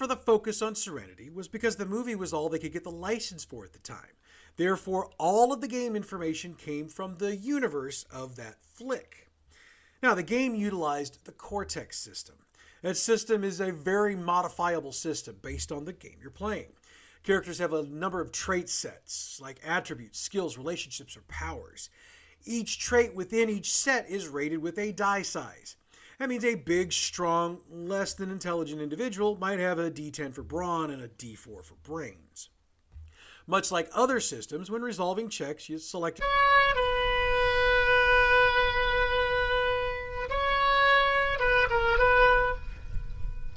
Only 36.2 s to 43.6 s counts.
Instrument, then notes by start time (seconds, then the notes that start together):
oboe
36.20 C#5
36.75 B4
40.29 C#5
41.39 B4
41.70 A#4
41.98 B4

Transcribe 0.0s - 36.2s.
for the focus on Serenity was because the movie was all they could get the license for at the time. Therefore, all of the game information came from the universe of that flick. Now, the game utilized the Cortex system. That system is a very modifiable system based on the game you're playing. Characters have a number of trait sets, like attributes, skills, relationships, or powers. Each trait within each set is rated with a die size. That means a big, strong, less than intelligent individual might have a d10 for brawn and a d4 for brains. Much like other systems, when resolving checks, you select